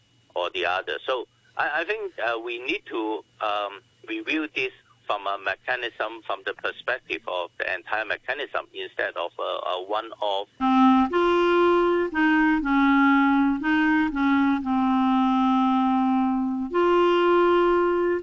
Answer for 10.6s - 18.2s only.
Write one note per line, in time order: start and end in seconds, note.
10.60 11.08 C4
11.10 12.10 F4
12.11 12.61 D#4
12.61 13.60 C#4
13.60 14.10 D#4
14.11 14.61 C#4
14.62 16.70 C4
16.70 18.20 F4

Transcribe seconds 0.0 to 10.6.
or the other. So I, I think uh, we need to um, review this from a mechanism, from the perspective of the entire mechanism, instead of a, a one-off